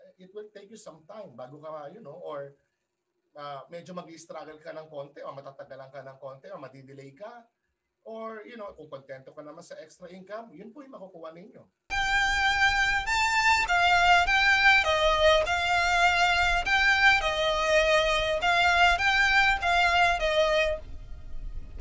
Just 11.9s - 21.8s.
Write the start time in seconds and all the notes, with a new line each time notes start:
11.90 G5
13.06 A5
13.67 F5
14.26 G5
14.84 D#5
15.46 F5
16.65 G5
17.20 D#5
18.41 F5
18.98 G5
19.61 F5
20.19 D#5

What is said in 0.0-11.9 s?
it will take you some time bago ka, you know, or uh, medyo mag-struggle ka ng konti o matatagalan ka ng konti o madidelay ka or, you know, kung kontento ka naman sa extra income, yun po yung makukuha ninyo.